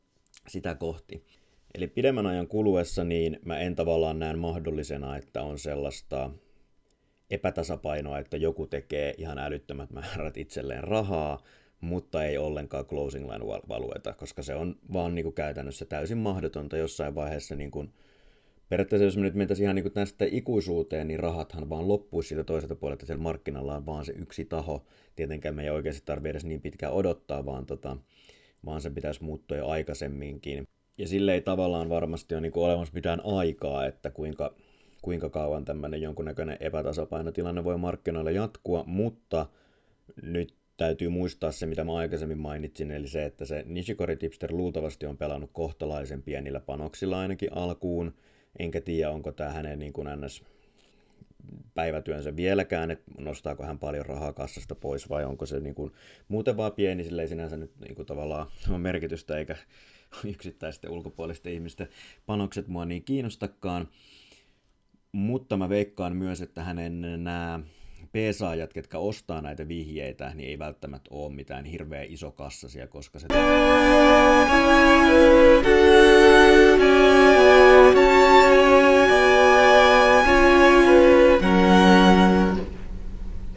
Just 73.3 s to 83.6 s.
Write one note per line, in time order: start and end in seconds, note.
73.30 74.47 B3
73.30 74.49 D4
73.30 74.45 D5
73.30 75.63 G#5
74.47 75.62 C#4
74.47 75.62 E4
74.47 75.05 C#5
75.07 75.62 B4
75.62 76.77 D4
75.62 80.24 F#4
75.62 76.78 A4
75.62 76.78 F#5
76.77 77.35 C#4
76.77 77.94 D5
76.77 77.94 G#5
77.35 77.92 B3
77.93 79.08 C#4
77.93 79.08 C#5
77.93 78.51 A5
78.51 81.39 G#5
79.08 80.24 B3
79.08 80.23 D5
80.24 81.39 C#4
80.24 81.40 F4
80.24 80.83 C#5
80.86 81.42 B4
81.40 82.55 F#3
81.40 82.55 C#4
81.40 82.57 A#4
81.40 82.55 F#5